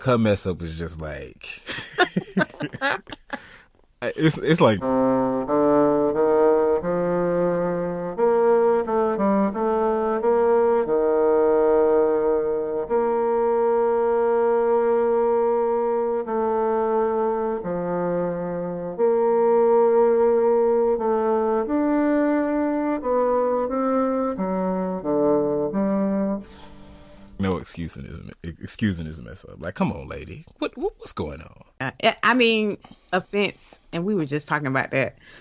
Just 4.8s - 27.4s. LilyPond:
\new Staff \with { instrumentName = "bassoon" } { \time 4/4 \tempo 4 = 89 c4 d4 dis4 f4~ | f4 ais4 a8 g8 a4 | ais4 dis2. | ais1~ |
ais4 a2 f4~ | f4 ais2. | a4 d'2 b4 | c'4 fis4 d4 g4 | }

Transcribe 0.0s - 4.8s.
her mess up is just like, it's it's like